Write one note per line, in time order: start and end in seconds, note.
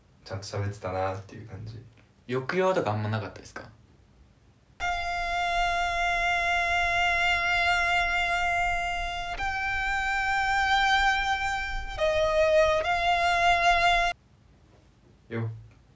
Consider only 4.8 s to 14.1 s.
4.80 9.37 F5
9.37 11.97 G5
11.97 12.84 D#5
12.84 14.12 F5